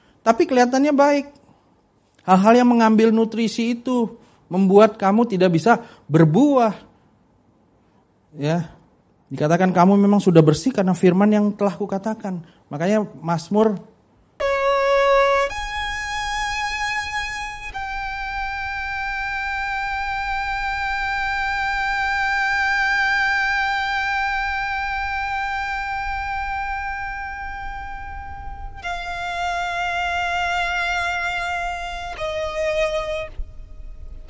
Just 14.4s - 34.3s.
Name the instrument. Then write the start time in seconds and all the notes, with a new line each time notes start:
violin
14.40 C#5
15.49 G#5
17.73 G5
28.82 F5
32.17 D#5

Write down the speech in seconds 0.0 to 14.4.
Tapi kelihatannya baik. Hal-hal yang mengambil nutrisi itu membuat kamu tidak bisa berbuah. Ya. Dikatakan kamu memang sudah bersih karena firman yang telah kukatakan. Makanya Mazmur